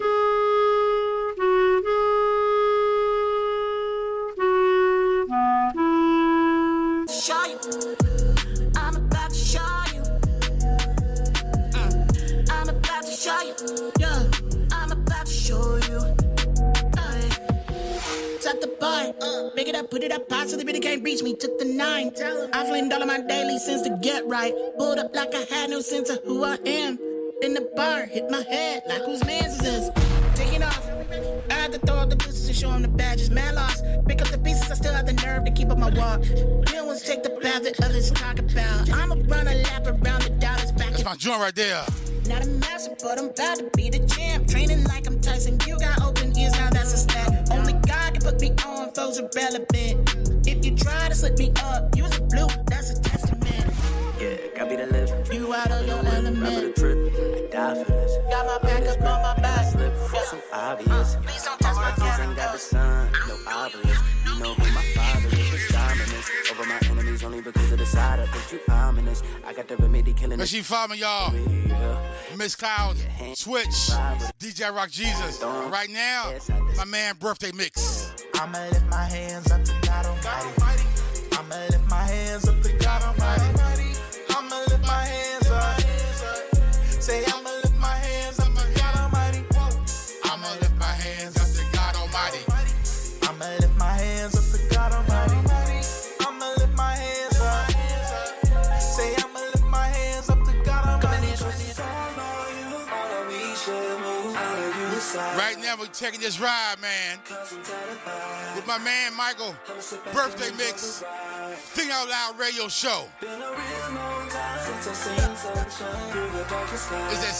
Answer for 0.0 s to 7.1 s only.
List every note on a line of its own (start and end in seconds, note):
0.00 1.34 G#4
1.36 1.82 F#4
1.82 4.34 G#4
4.37 5.26 F#4
5.26 5.72 B3
5.74 7.07 E4